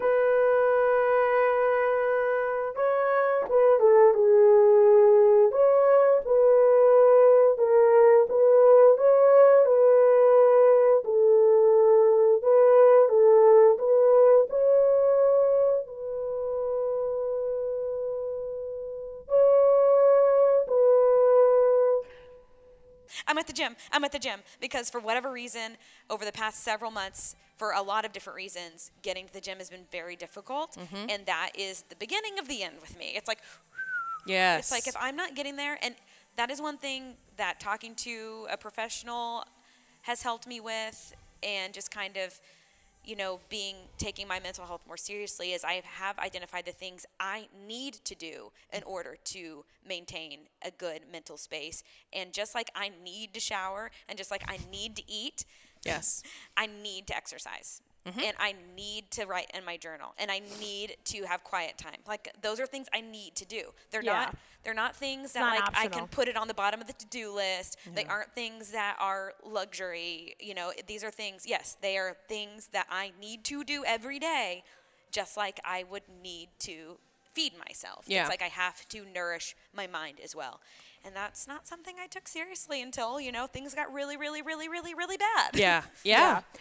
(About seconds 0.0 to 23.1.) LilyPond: \new Staff \with { instrumentName = "horn" } { \time 4/4 \tempo 4 = 87 b'1 | cis''4 b'8 a'8 gis'2 | cis''4 b'2 ais'4 | b'4 cis''4 b'2 |
a'2 b'4 a'4 | b'4 cis''2 b'4~ | b'1 | cis''2 b'2 | }